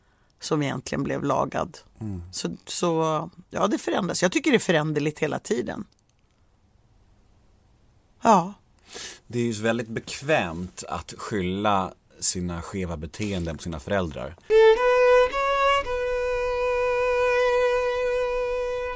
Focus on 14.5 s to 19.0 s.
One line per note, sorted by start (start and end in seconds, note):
14.50 14.76 A4
14.76 15.29 B4
15.31 15.84 C#5
15.84 18.96 B4